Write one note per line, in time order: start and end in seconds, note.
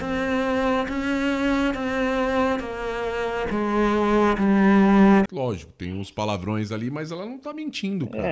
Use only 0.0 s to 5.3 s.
0.00 0.87 C4
0.88 1.74 C#4
1.74 2.59 C4
2.59 3.46 A#3
3.50 4.37 G#3
4.37 5.24 G3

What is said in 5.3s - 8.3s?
Lógico, tem uns palavrões ali, mas ela não tá mentindo, cara.